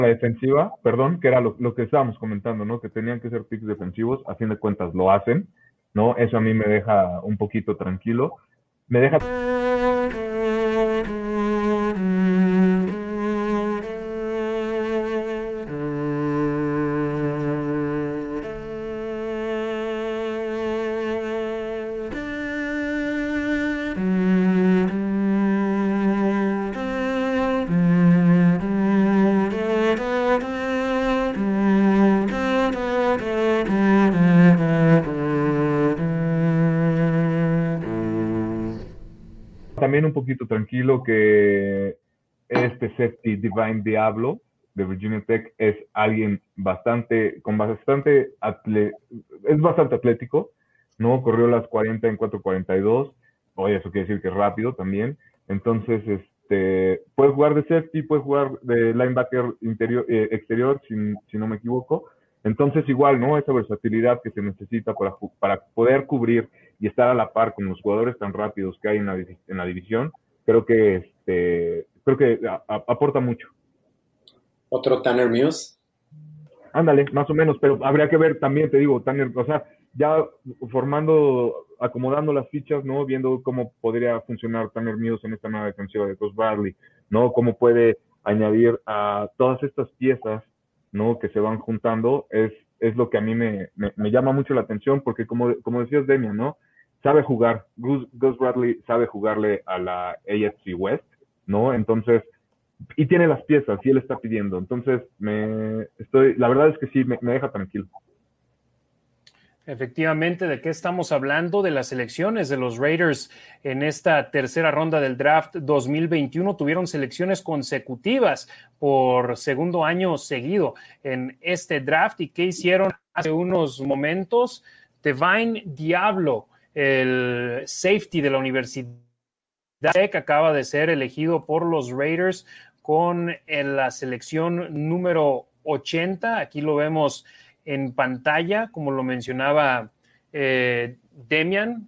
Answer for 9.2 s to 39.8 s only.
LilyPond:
\new Staff \with { instrumentName = "cello" } { \time 4/4 \tempo 4 = 65 b4 a4 gis4 fis4 | gis4 a2 d4~ | d2 a2~ | a2 d'2 |
fis4 g2 c'4 | f4 g4 a8 b8 c'4 | g4 c'8 b8 a8 g8 f8 e8 | d4 e2 a,4 | }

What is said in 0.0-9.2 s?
a la defensiva, perdón, que era lo, lo que estábamos comentando, ¿no? Que tenían que ser picks defensivos, a fin de cuentas lo hacen, ¿no? Eso a mí me deja un poquito tranquilo. Me deja